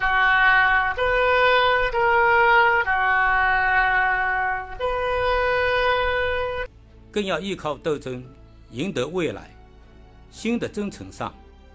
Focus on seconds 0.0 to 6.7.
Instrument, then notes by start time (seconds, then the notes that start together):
oboe
0.00 F#4
0.97 B4
1.92 A#4
2.84 F#4
4.79 B4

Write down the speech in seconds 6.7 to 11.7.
更要依靠斗争赢得未来。新的征程上，